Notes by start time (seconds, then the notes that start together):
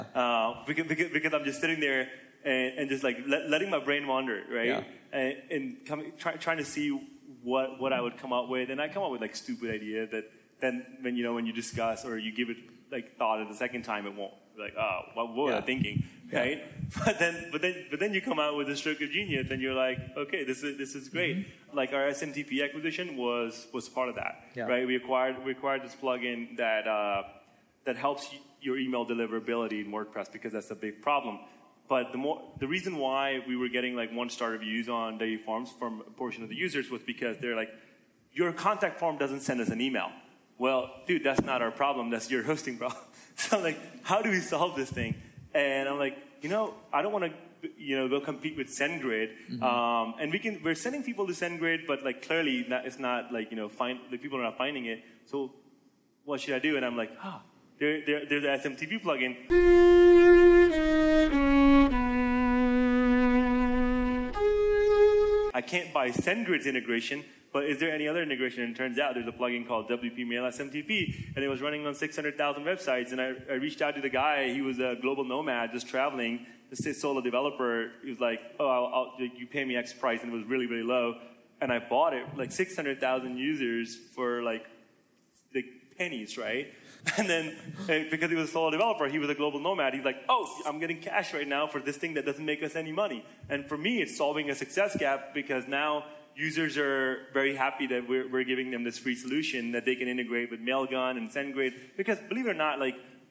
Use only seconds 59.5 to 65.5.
59.50 F4
60.70 D#4
61.31 C#4
61.90 B3
64.34 G#4